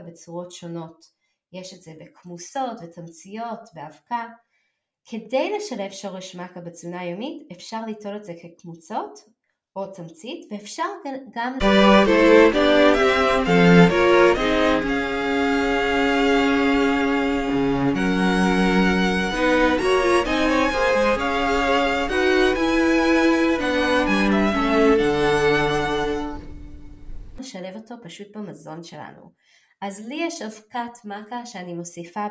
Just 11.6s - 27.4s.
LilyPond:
<<
  \new Staff \with { instrumentName = "violin" } { \time 4/4 \tempo 4 = 130 d''4 c''4 d''4 e''4 | f''4 cis''4 dis''4 f''4~ | f''1~ | f''4.~ f''16 fis''2~ fis''16~ |
fis''4.~ fis''16 ais''4 gis''4~ gis''16~ | gis''8. f''2 fis''4 gis''16~ | gis''2 fis''4 gis''8 e''8~ | e''4 fis''2. | }
  \new Staff \with { instrumentName = "violin" } { \time 4/4 b'4 a'4 g'2 | a'4 ais'4 gis'2~ | gis'1~ | gis'4.~ gis'16 ais'2~ ais'16~ |
ais'8. b'4 cis''4 dis''8 cis''8 c''16~ | c''8. cis''2 b'4~ b'16~ | b'1 | a'1 | }
  \new Staff \with { instrumentName = "viola" } { \time 4/4 g'4 e'4 d'4 c'4~ | c'4 f'4 dis'4 cis'4~ | cis'1~ | cis'1~ |
cis'8. dis'4 fis'8 f'8 dis'4 gis'16~ | gis'2~ gis'8. fis'4 e'16~ | e'2 d'2 | cis'4 d'2. | }
  \new Staff \with { instrumentName = "cello" } { \time 4/4 g4 a4 b4 c'4 | f4 ais4 c'4 cis'4~ | cis'1~ | cis'8. cis4 fis2~ fis16~ |
fis8. b4 ais4 c'4 ais16~ | ais16 gis8 cis'2 dis'4 e'16~ | e'2 b4 g4 | a4 d2. | }
>>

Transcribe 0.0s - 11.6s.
בצורות שונות, יש את זה בכמוסות ותמציות, באבקה. כדי לשלב שורש מכה בתזונה יומית אפשר ליטול את זה כקמוצות או תמצית ואפשר גם